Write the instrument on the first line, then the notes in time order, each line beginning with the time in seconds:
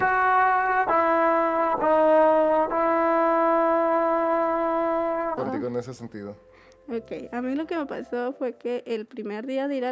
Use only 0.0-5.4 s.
trombone
0.00 F#4
0.88 E4
1.81 D#4
2.69 E4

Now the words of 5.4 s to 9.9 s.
contigo en ese sentido? Ok, a mí lo que me pasó fue que el primer día de ir a